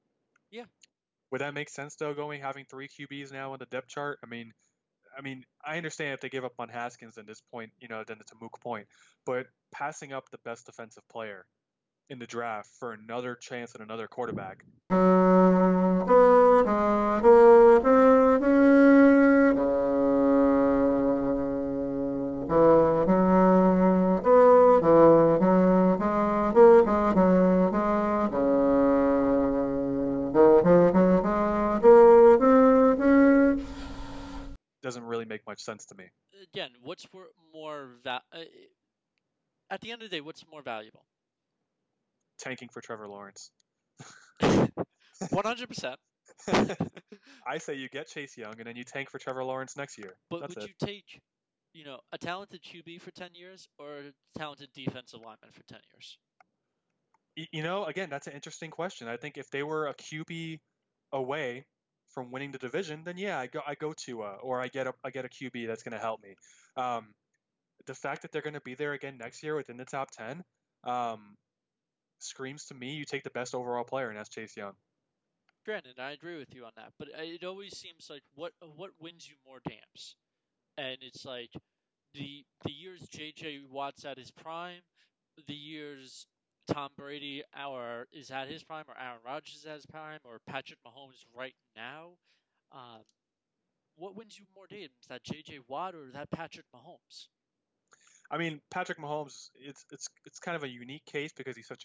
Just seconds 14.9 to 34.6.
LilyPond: \new Staff \with { instrumentName = "bassoon" } { \time 4/4 \tempo 4 = 103 fis2 b4 gis4 | ais4 c'4 cis'2 | cis1~ | cis4 e4 fis2 |
b4 e4 fis4 gis4 | ais8 gis8 fis4 gis4 cis4~ | cis2~ cis8 dis8 f8 fis8 | gis4 ais4 c'4 cis'4 | }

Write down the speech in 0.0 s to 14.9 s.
Yeah. Would that make sense though, going having three QBs now on the depth chart? I mean, I mean, I understand if they give up on Haskins at this point, you know, then it's a moot point. But passing up the best defensive player in the draft for another chance at another quarterback